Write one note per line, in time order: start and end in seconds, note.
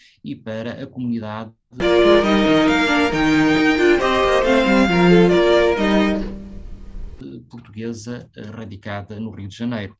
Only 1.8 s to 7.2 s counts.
1.80 2.02 A#3
1.80 2.23 F4
1.80 3.97 A#4
1.80 2.23 D5
2.02 2.23 G#3
2.23 2.45 G3
2.23 2.86 D#4
2.23 2.67 D#5
2.47 2.69 D#3
2.67 3.12 A#3
2.67 3.12 F5
2.86 3.08 D4
3.12 3.56 D#3
3.12 3.77 D#4
3.12 3.99 G5
3.57 3.78 D#4
3.77 4.00 D4
3.77 3.99 F4
3.97 4.23 C4
3.97 4.43 G4
3.97 4.85 C5
3.97 4.44 D#5
4.23 4.42 A#3
4.42 4.64 A3
4.42 4.88 C4
4.42 5.28 F5
4.66 4.88 G3
4.88 5.32 F3
4.88 5.76 F4
4.88 5.09 A#4
5.09 5.30 A4
5.28 5.77 A#3
5.28 6.18 A#4
5.28 5.72 D5
5.76 6.21 G3
5.76 6.20 D#4
5.76 6.21 D#5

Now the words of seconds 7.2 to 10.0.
portuguesa eh, radicada no Rio de Janeiro.